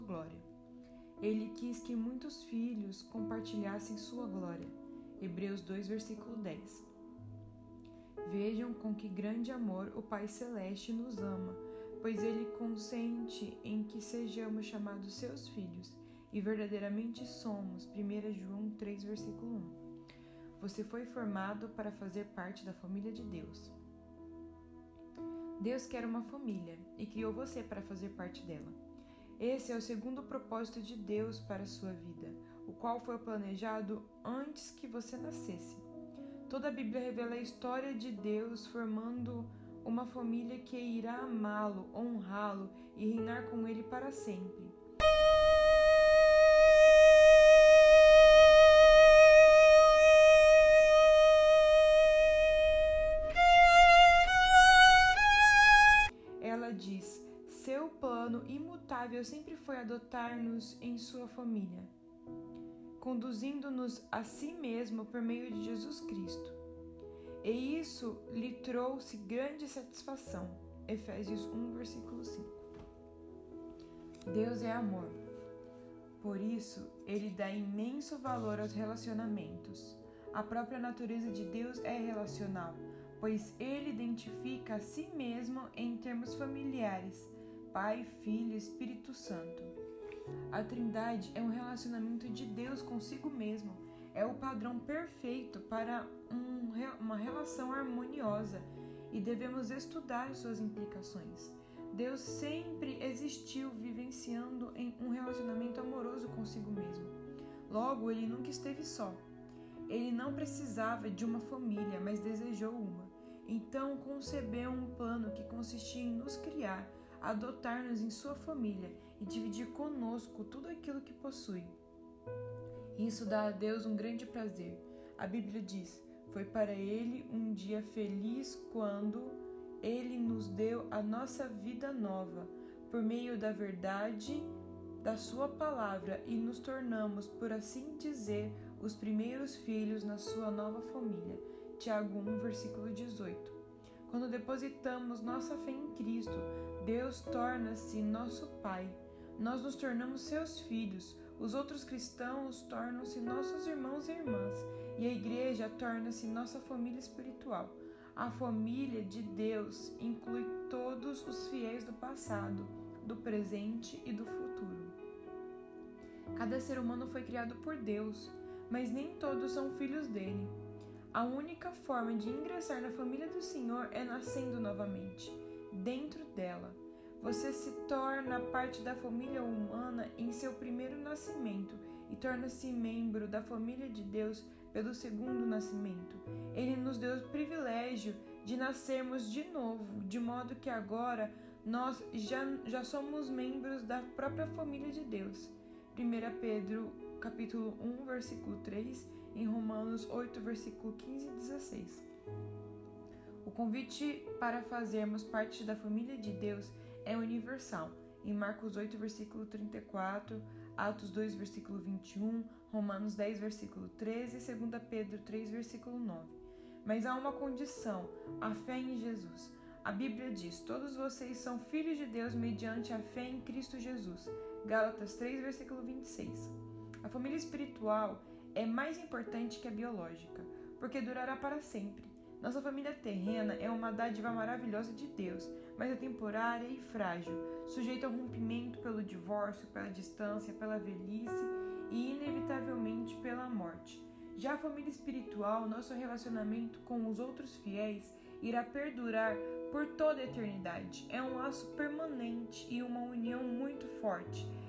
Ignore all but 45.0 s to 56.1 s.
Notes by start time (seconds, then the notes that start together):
45.00 D#5
53.35 F5
54.26 F#5
55.15 G#5